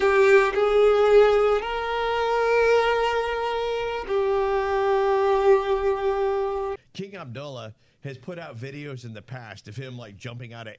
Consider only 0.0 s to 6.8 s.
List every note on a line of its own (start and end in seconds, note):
0.00 0.53 G4
0.54 1.61 G#4
1.61 4.05 A#4
4.07 6.76 G4